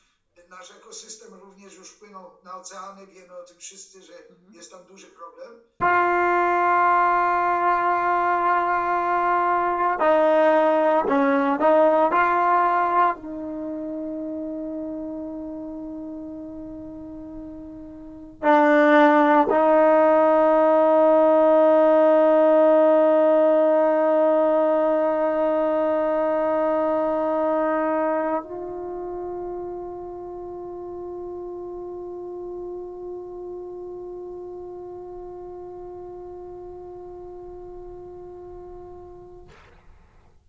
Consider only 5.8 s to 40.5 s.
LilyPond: \new Staff \with { instrumentName = "trombone" } { \time 4/4 \tempo 4 = 57 f'1 | dis'4 cis'8 dis'8 f'4 dis'4~ | dis'1 | d'4 dis'2.~ |
dis'1~ | dis'4. f'2~ f'8~ | f'1~ | f'1 | }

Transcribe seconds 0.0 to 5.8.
nasz ekosystem również już wpłynął na oceany, wiemy o tym wszyscy, że jest tam duży problem.